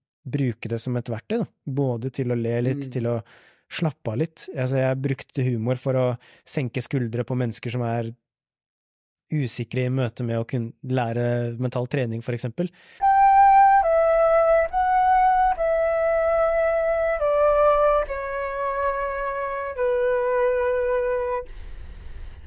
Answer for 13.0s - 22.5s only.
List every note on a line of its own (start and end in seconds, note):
13.00 13.82 G5
13.82 14.67 E5
14.70 15.54 F#5
15.56 17.19 E5
17.19 18.04 D5
18.07 19.76 C#5
19.76 21.45 B4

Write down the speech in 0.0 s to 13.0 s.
bruke det som et verktøy, da. Både til å le litt, mm. til å slappe av litt. Altså, jeg brukte humor for å senke skuldre på mennesker som er usikre i møte med å kunne lære mental trening, for eksempel.